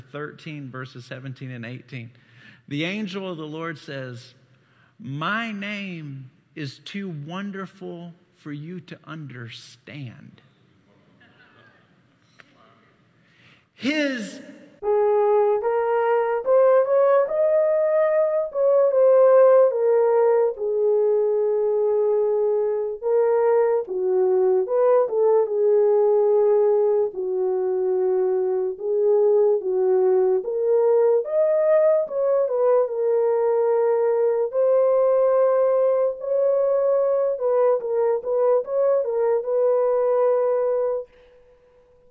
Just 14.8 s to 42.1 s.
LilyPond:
\new Staff \with { instrumentName = "horn" } { \time 4/4 \tempo 4 = 73 gis'4 ais'4 c''8 cis''8 dis''4~ | dis''8 cis''8 c''4 ais'4 gis'4~ | gis'2 ais'4 fis'4 | b'8 a'8 gis'2 fis'4~ |
fis'4 gis'4 fis'4 ais'4 | dis''4 cis''8 b'8 ais'2 | c''2 cis''4. b'8 | ais'8 b'8 cis''8 ais'8 b'2 | }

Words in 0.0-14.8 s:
13, verses 17 and 18. The angel of the Lord says, My name is too wonderful for you to understand. His